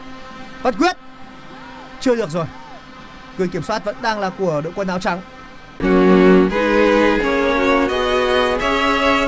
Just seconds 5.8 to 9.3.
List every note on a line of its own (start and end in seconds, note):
5.80 6.48 F#3
5.80 6.50 A#3
5.80 6.49 C#4
5.80 6.49 F#4
6.48 7.18 G#3
6.48 7.54 G#4
6.48 7.19 B4
6.55 7.20 D#4
7.20 7.89 A#3
7.20 7.90 C#4
7.20 7.88 C#5
7.56 8.59 F#4
7.88 8.59 B3
7.88 9.28 G#4
7.88 8.58 D#5
8.59 9.28 C#4
8.59 9.28 C#5
8.59 9.28 E5